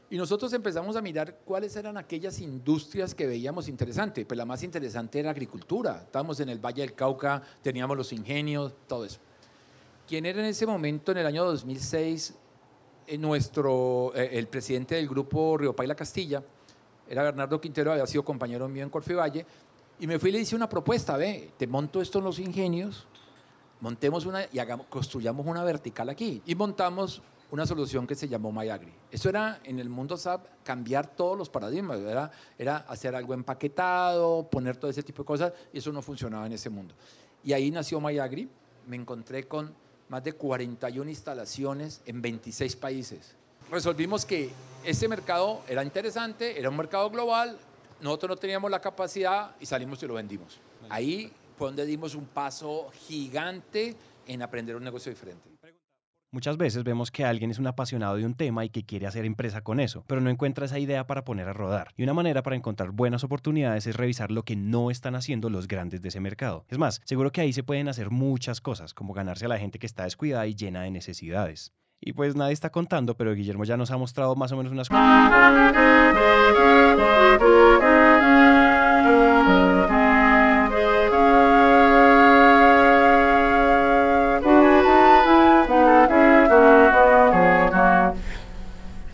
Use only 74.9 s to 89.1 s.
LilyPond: <<
  \new Staff \with { instrumentName = "flute" } { \time 4/4 \tempo 4 = 145 gis'2 dis''2 | f''4 dis''4 cis''4 dis''4 | f''2. dis''4~ | dis''2. f''4~ |
f''1~ | f''2. fis''8 gis''8 | a''4 gis''4 fis''4 e''4~ | e''4 dis''4 cis''2 | }
  \new Staff \with { instrumentName = "oboe" } { \time 4/4 dis'4 f'8 g'8 gis'4 c''4 | cis''4 c''4 ais'4 gis'4~ | gis'2 ais'2 | gis'2 c''4 cis''4~ |
cis''1~ | cis''2. b'4~ | b'2~ b'8 a'8 gis'4 | fis'2 gis'4 fis'4 | }
  \new Staff \with { instrumentName = "clarinet" } { \time 4/4 c'4 cis'4 dis'4 gis'4~ | gis'4. fis'8 f'4 dis'4 | cis'1 | c'2 gis'2~ |
gis'1~ | gis'2. fis'4~ | fis'4 e'4 dis'4 e'4 | cis'4 b2 ais4 | }
  \new Staff \with { instrumentName = "bassoon" } { \time 4/4 gis4 cis4 c'4 gis4 | cis'4 gis4 ais4 c'4 | cis'2 ais4 fis4 | gis2. cis'4~ |
cis'1~ | cis'2. d'4 | dis'4 e'4 b4 cis'4 | ais4 b4 f4 fis4 | }
>>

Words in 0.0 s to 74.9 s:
Y nosotros empezamos a mirar cuáles eran aquellas industrias que veíamos interesantes. Pues la más interesante era agricultura. Estábamos en el Valle del Cauca, teníamos los ingenios, todo eso. ¿Quién era en ese momento, en el año 2006, eh, nuestro, eh, el presidente del grupo Río Paila Castilla? Era Bernardo Quintero, había sido compañero mío en Corfivalle. Y me fui y le hice una propuesta, ve, te monto esto en los ingenios, montemos una y construyamos una vertical aquí. Y montamos una solución que se llamó MyAgri. Eso era en el mundo SAP cambiar todos los paradigmas, era, era hacer algo empaquetado, poner todo ese tipo de cosas, y eso no funcionaba en ese mundo. Y ahí nació MyAgri, me encontré con más de 41 instalaciones en 26 países. Resolvimos que ese mercado era interesante, era un mercado global, nosotros no teníamos la capacidad y salimos y lo vendimos. Ahí fue donde dimos un paso gigante en aprender un negocio diferente. Muchas veces vemos que alguien es un apasionado de un tema y que quiere hacer empresa con eso, pero no encuentra esa idea para poner a rodar. Y una manera para encontrar buenas oportunidades es revisar lo que no están haciendo los grandes de ese mercado. Es más, seguro que ahí se pueden hacer muchas cosas, como ganarse a la gente que está descuidada y llena de necesidades. Y pues nadie está contando, pero Guillermo ya nos ha mostrado más o menos unas